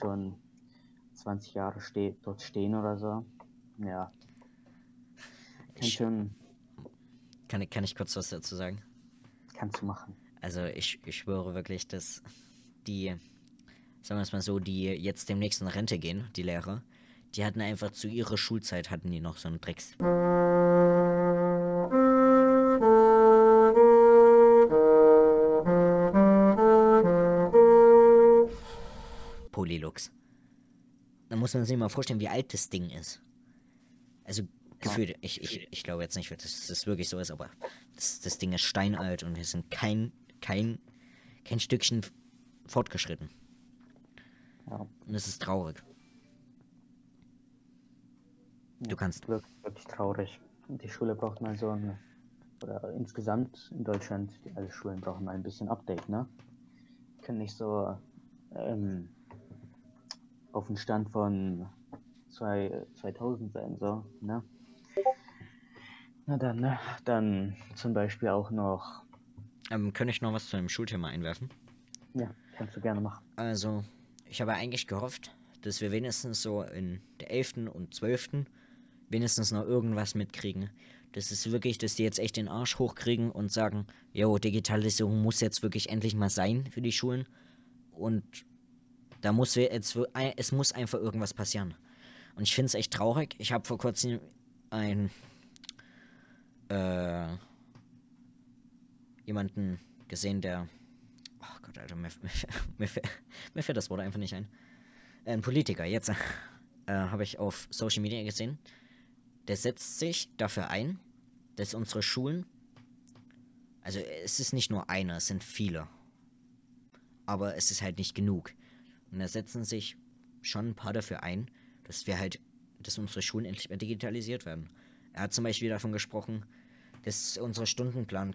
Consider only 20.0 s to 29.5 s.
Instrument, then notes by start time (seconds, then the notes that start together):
bassoon
20.00 F3
21.89 C4
22.79 A3
23.73 A#3
24.68 D#3
25.64 F3
26.12 G3
26.55 A3
27.01 F3
27.51 A#3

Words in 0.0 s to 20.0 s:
schon 20 Jahre ste dort stehen oder so. Ja. Kann schon. Kann ich, kann ich kurz was dazu sagen? Kannst du machen. Also ich, ich schwöre wirklich, dass die, sagen wir es mal so, die jetzt demnächst in Rente gehen, die Lehrer, die hatten einfach zu ihrer Schulzeit hatten die noch so einen Drecks